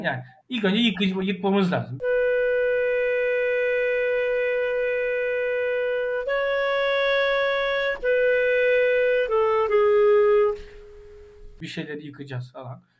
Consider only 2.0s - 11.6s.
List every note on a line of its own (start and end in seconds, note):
2.00 6.26 B4
6.26 7.97 C#5
8.02 9.28 B4
9.28 9.68 A4
9.68 10.54 G#4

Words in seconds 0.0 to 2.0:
Yani ilk önce yıkıcı, yıkmamız lazım.